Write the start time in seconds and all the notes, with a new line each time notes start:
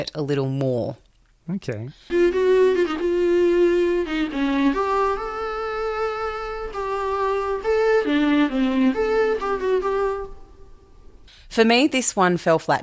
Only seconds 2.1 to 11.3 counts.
2.10 F4
2.32 F#4
2.75 F4
2.86 D#4
2.99 F4
4.06 D#4
4.32 C#4
4.73 G4
5.16 A4
6.73 G4
7.63 A4
8.05 D4
8.49 C4
8.94 A4
9.40 G4
9.60 F#4
9.81 G4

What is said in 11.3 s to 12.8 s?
For me, this one fell flat.